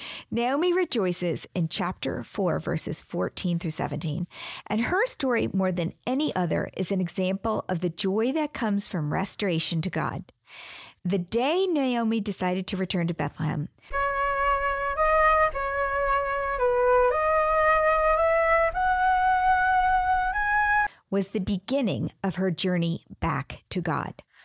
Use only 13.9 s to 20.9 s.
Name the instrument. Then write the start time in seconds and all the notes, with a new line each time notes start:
flute
13.92 C#5
14.96 D#5
15.53 C#5
16.58 B4
17.10 D#5
18.17 E5
18.73 F#5
20.32 G#5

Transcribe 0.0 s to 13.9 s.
Naomi rejoices in chapter 4, verses 14 through 17. And her story, more than any other, is an example of the joy that comes from restoration to God. The day Naomi decided to return to Bethlehem